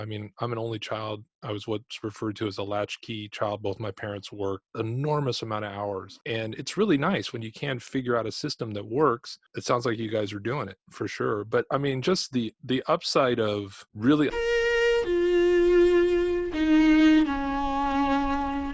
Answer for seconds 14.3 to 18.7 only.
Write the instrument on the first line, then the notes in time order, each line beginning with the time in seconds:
viola
14.32 A#4
15.04 F4
16.53 D#4
17.25 C#4